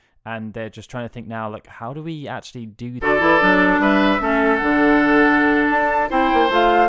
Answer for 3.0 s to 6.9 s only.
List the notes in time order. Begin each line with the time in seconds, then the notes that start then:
3.01 D3 F#4 A4 D5
3.19 E3 E4
3.40 F#3 D4
3.78 G3 B4 E5
4.19 A3 C#4 A4
4.56 D3 D4 F#5
5.70 D4 A5
6.08 C4 E4 C5 G5
6.33 A#3
6.49 A3 F4 F5